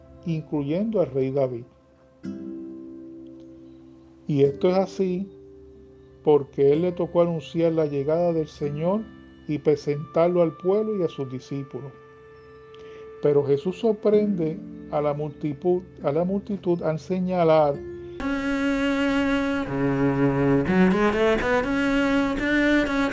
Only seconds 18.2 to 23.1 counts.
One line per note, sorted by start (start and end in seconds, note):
18.20 19.66 C#4
19.67 20.65 C#3
20.67 20.91 F#3
20.91 21.13 G#3
21.13 21.37 A3
21.41 21.64 B3
21.64 22.37 C#4
22.39 22.87 D4
22.87 23.11 C#4